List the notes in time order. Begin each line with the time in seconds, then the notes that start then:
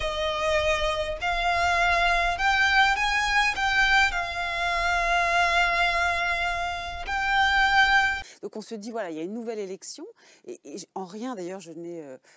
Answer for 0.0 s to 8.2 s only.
0.00 D#5
1.21 F5
2.37 G5
2.96 G#5
3.55 G5
4.11 F5
7.06 G5